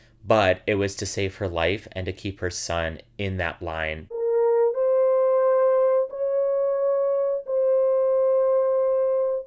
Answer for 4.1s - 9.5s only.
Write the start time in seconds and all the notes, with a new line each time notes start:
4.10 A#4
4.74 C5
6.09 C#5
7.46 C5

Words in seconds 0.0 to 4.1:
but it was to save her life and to keep her son in that line